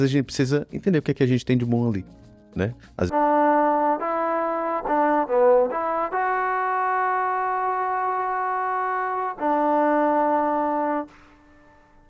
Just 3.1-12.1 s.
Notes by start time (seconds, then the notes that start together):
3.10 D4
4.00 E4
4.87 D4
5.27 B3
5.71 E4
6.11 F#4
9.39 D4